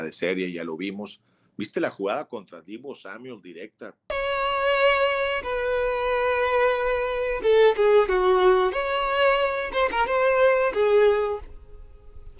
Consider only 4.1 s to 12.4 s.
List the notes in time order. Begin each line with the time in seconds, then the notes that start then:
4.10 C#5
5.43 B4
7.42 A4
7.76 G#4
8.08 F#4
8.72 C#5
9.72 C5
9.91 A#4
10.06 C5
10.73 G#4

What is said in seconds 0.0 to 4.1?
de serie, ya lo vimos. ¿Viste la jugada contra Divo Samuel directa?